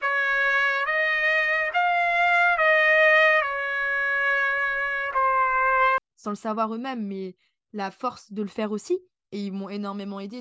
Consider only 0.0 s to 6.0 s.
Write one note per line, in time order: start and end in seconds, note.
0.01 0.85 C#5
0.85 1.71 D#5
1.73 2.57 F5
2.57 3.41 D#5
3.41 5.12 C#5
5.14 5.98 C5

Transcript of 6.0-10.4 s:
sans le savoir eux-mêmes, mais la force de le faire aussi. Et ils m'ont énormément aidé.